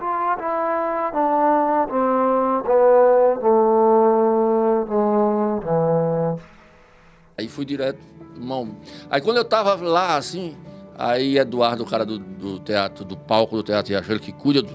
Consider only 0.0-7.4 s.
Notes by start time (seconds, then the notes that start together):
0.00 F4
0.38 E4
1.13 D4
1.89 C4
2.66 B3
3.39 A3
4.86 G#3
5.62 E3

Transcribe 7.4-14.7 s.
Aí fui direto, irmão. Aí quando eu tava lá, assim, Aí Eduardo, o cara do, do teatro, do palco do Teatro Riachuelo, que cuida do.